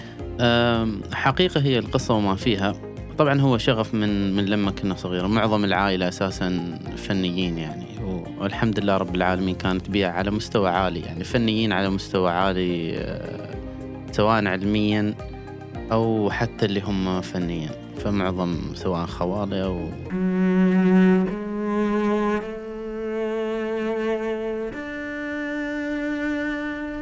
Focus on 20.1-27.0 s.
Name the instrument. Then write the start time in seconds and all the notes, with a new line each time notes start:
cello
20.10 F#3
21.29 G#3
22.41 A3
24.73 D4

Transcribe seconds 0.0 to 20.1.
أم، حقيقة هي القصة وما فيها. طبعا هو شغف من من لما كنا صغيرة معظم العائلة أساسا فنيين يعني. والحمد لله رب العالمين كانت بيئة على مستوى عالي يعني فنيين على مستوى عالي أه، سواء علميا أو حتى اللي هم فنيين فمعظم سواء خوالي أو